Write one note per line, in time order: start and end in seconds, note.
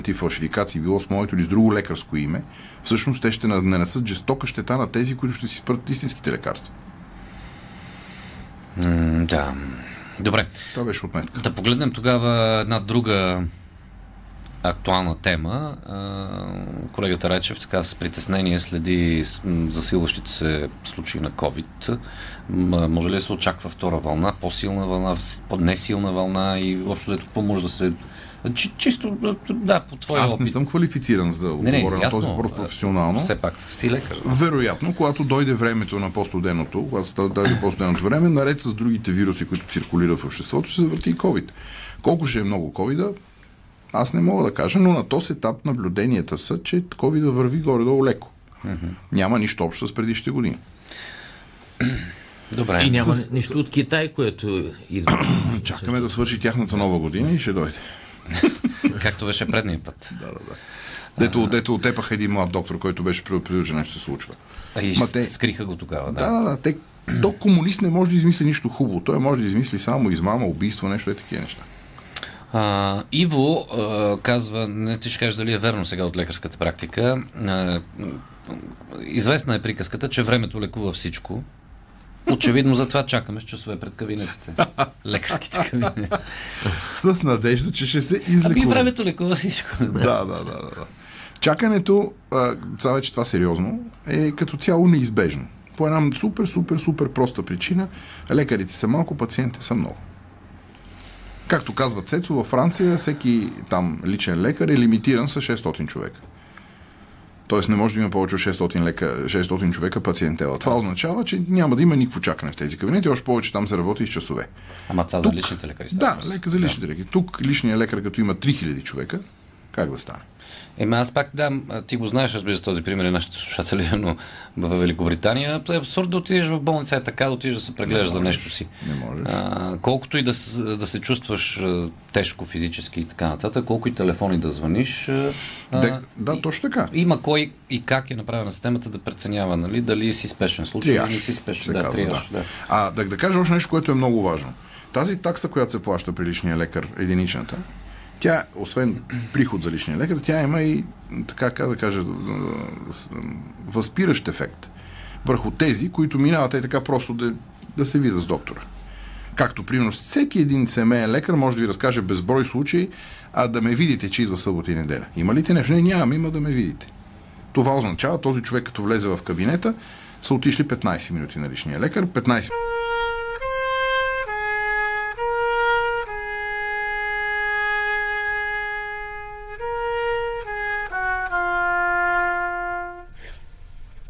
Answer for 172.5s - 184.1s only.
172.50 173.38 A#4
173.40 174.26 C5
174.26 175.14 G#4
175.17 176.05 A#4
176.06 179.59 G#4
179.59 180.45 A#4
180.45 180.89 G#4
180.90 181.30 F#4
181.30 183.06 F4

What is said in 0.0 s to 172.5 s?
тип фалшификации, било с моето или с друго лекарско име, всъщност те ще на- нанесат жестока щета на тези, които ще си спрат истинските лекарства. М, да. Добре. Това беше отметка. Да погледнем тогава една друга актуална тема. Колегата Райчев така с притеснение следи засилващите се случаи на COVID. Може ли да се очаква втора вълна, по-силна вълна, по-несилна вълна и общо взето какво може да се... Чи, чисто, да, по твоя Аз опит. не съм квалифициран за да Не, на този въпрос професионално. Все пак си лекар. Вероятно, когато дойде времето на по-студеното, когато дойде по-студеното време, наред с другите вируси, които циркулират в обществото, ще завърти и COVID. Колко ще е много COVID, аз не мога да кажа, но на този етап наблюденията са, че COVID върви горе-долу леко. Няма нищо общо с предишните години. Добре. И няма с- нищо от Китай, което идва. Чакаме да свърши тяхната нова година и ще дойде. Както беше предния път. Да, да, да. Дето, дето отепаха един млад доктор, който беше предупредил, че нещо се случва. А и Ма те- скриха го тогава, да. Да, да, да. Те, то комунист не може да измисли нищо хубаво. Той може да измисли само измама, убийство, нещо е такива неща. А, Иво а, казва, не ти ще кажеш дали е верно сега от лекарската практика. А, известна е приказката, че времето лекува всичко. Очевидно затова чакаме с часове пред кабинетите. Лекарските кабинети. С надежда, че ще се Ами излекува. времето лекува всичко. Да, да, да, да. да. Чакането, сега вече това сериозно, е като цяло неизбежно. По една супер, супер, супер проста причина. Лекарите са малко, пациентите са много. Както казва Цецо, във Франция всеки там личен лекар е лимитиран с 600 човека. Тоест не може да има повече от 600, лека, 600 човека пациентела. Това означава, че няма да има никакво чакане в тези кабинети, още повече там се работи с часове. Ама това за личните лекари става Да, лека за личните лекари. Тук личният лекар, като има 3000 човека, Как да стане? Ема аз пак да, ти го знаеш, разбира се, този пример и нашите слушатели, но в Великобритания е абсурд да отидеш в болница е така, да отидеш да се прегледаш за нещо си. Не можеш. А, колкото и да, да се чувстваш тежко физически и така нататък, колко и телефони да звъниш, а, Да, да, точно така. има кой и как е направена системата да преценява, нали, дали си спешен случай или не си спешен. Да, казва, триаж, да. да. А да, да кажа още нещо, което е много важно. Тази такса, която се плаща при личния лекар, единичната, тя, освен приход за личния лекар, тя има и, така как да кажа, възпиращ ефект върху тези, които минават и така просто да, да се видят с доктора. Както, примерно, всеки един семейен лекар може да ви разкаже безброй случаи, а да ме видите, че идва събота и неделя. Има ли те нещо? Не, нямам, има да ме видите. Това означава, този човек като влезе в кабинета, са отишли 15 минути на личния лекар, 15